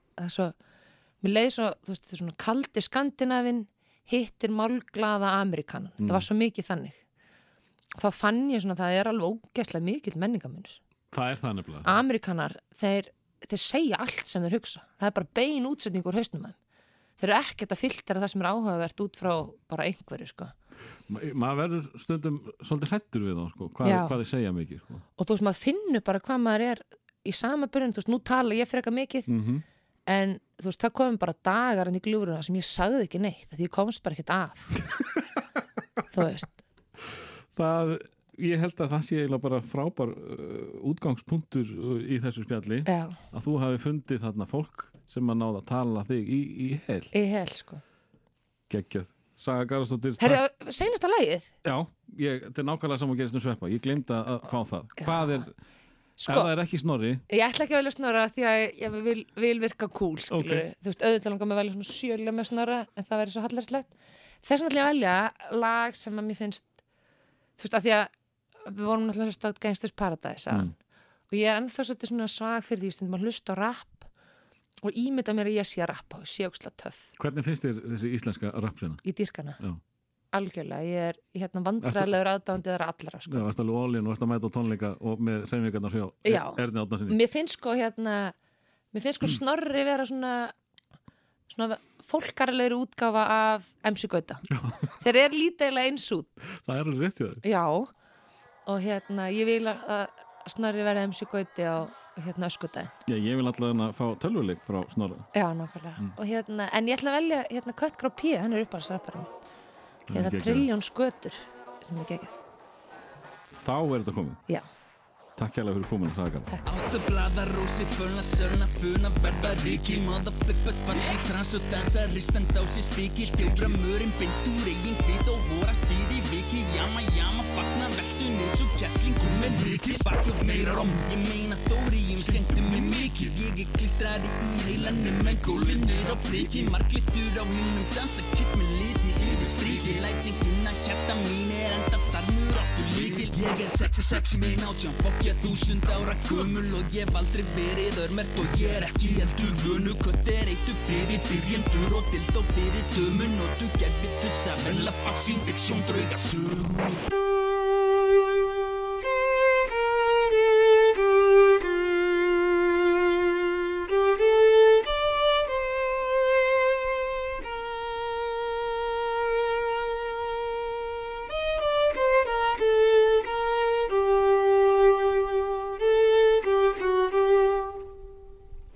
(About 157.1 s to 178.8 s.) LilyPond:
\new Staff \with { instrumentName = "violin" } { \time 4/4 \tempo 4 = 93 g'2. c''4 | ais'4 a'4 g'4 f'4~ | f'2~ f'8 g'8 a'4 | d''4 c''2. |
ais'1~ | ais'2 dis''8 d''8 c''8 ais'8 | a'4 ais'4 g'2~ | g'4 a'4 g'8 fis'8 g'4 | }